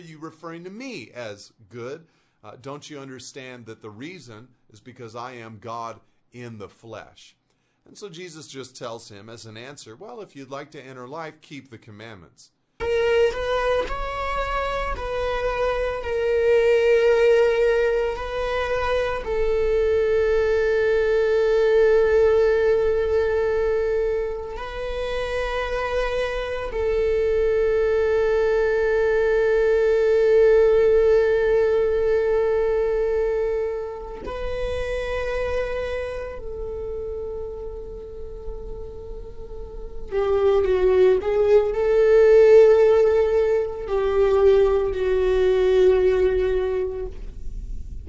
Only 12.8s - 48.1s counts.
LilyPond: \new Staff \with { instrumentName = "viola" } { \time 4/4 \tempo 4 = 56 ais'8 b'8 cis''4 b'4 ais'4~ | ais'4 b'4 a'2~ | a'2. b'4~ | b'4 a'2.~ |
a'1 | b'2 a'2~ | a'4. g'8 fis'8 gis'8 a'4~ | a'4 g'4 fis'2 | }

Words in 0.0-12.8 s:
you referring to me as good? Uh, don't you understand that the reason is because I am God in the flesh? And so Jesus just tells him as an answer, Well, if you'd like to enter life, keep the commandments.